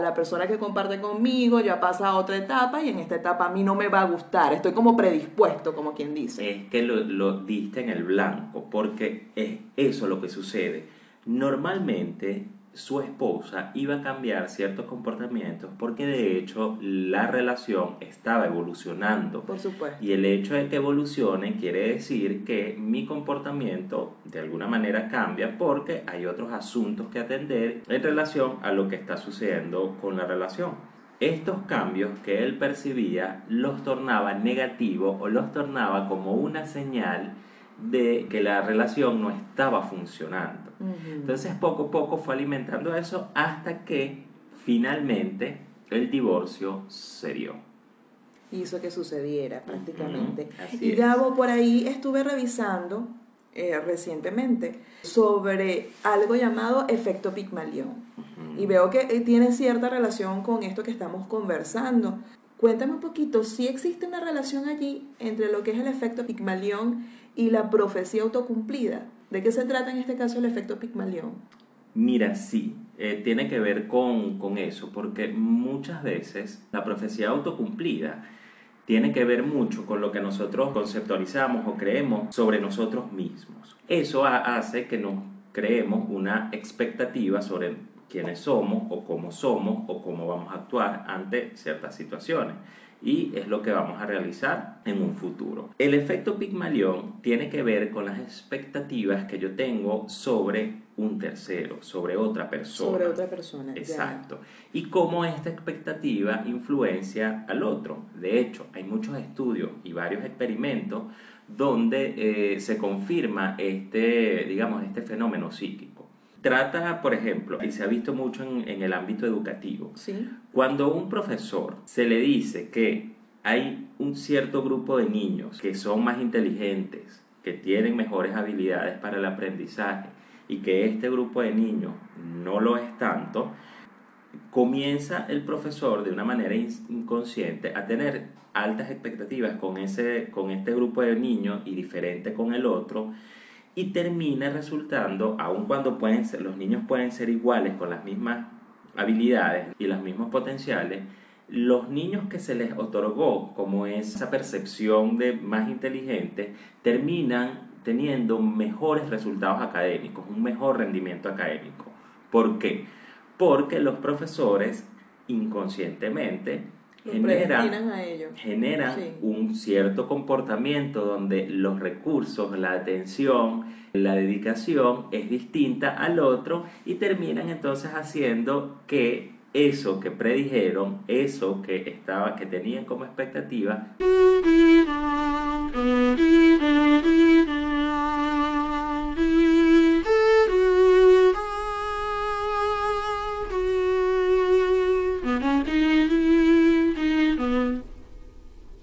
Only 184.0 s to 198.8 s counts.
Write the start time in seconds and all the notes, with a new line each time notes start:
184.00 F#4
184.43 E4
184.86 D4
185.73 B3
186.17 E4
186.59 D4
187.03 E4
187.46 D4
189.16 E4
190.05 A4
190.47 F#4
191.34 G#4
193.50 F#4
195.23 B3
195.41 C#4
195.67 D#4
196.08 E4
196.96 D#4
197.37 B3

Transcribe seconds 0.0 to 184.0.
la persona que comparte conmigo, ya pasa a otra etapa y en esta etapa a mí no me va a gustar, estoy como predispuesto, como quien dice. Es que lo, lo diste en el blanco, porque es eso lo que sucede. Normalmente su esposa iba a cambiar ciertos comportamientos porque de hecho la relación estaba evolucionando. Por supuesto. Y el hecho de que evolucione quiere decir que mi comportamiento de alguna manera cambia porque hay otros asuntos que atender en relación a lo que está sucediendo con la relación. Estos cambios que él percibía los tornaba negativos o los tornaba como una señal de que la relación no estaba funcionando. Entonces poco a poco fue alimentando eso hasta que finalmente el divorcio se dio. Hizo que sucediera prácticamente. y Gabo, por ahí estuve revisando eh, recientemente sobre algo llamado efecto Pigmalión. Y veo que eh, tiene cierta relación con esto que estamos conversando. Cuéntame un poquito, si existe una relación allí entre lo que es el efecto Pigmalión y la profecía autocumplida. ¿De qué se trata en este caso el efecto Pigmalión? Mira, sí, eh, tiene que ver con, con eso, porque muchas veces la profecía autocumplida tiene que ver mucho con lo que nosotros conceptualizamos o creemos sobre nosotros mismos. Eso hace que nos creemos una expectativa sobre quiénes somos o cómo somos o cómo vamos a actuar ante ciertas situaciones y es lo que vamos a realizar en un futuro. El efecto Pigmalión tiene que ver con las expectativas que yo tengo sobre un tercero, sobre otra persona. Sobre otra persona. Exacto. Y cómo esta expectativa influencia al otro. De hecho, hay muchos estudios y varios experimentos donde eh, se confirma este, digamos, este fenómeno psíquico. Trata, por ejemplo, y se ha visto mucho en, el ámbito educativo, ¿Sí? cuando a un profesor se le dice que hay un cierto grupo de niños que son más inteligentes, que tienen mejores habilidades para el aprendizaje y que este grupo de niños no lo es tanto, comienza el profesor de una manera inconsciente a tener altas expectativas con, ese, con este grupo de niños y diferente con el otro y termina resultando, aun cuando los niños pueden ser iguales con las mismas habilidades y los mismos potenciales, los niños que se les otorgó como esa percepción de más inteligente terminan teniendo mejores resultados académicos, un mejor rendimiento académico. ¿Por qué? Porque los profesores inconscientemente generan, un cierto comportamiento donde los recursos, la atención, la dedicación es distinta al otro y terminan entonces haciendo que eso que predijeron, eso que estaba, que tenían como expectativa,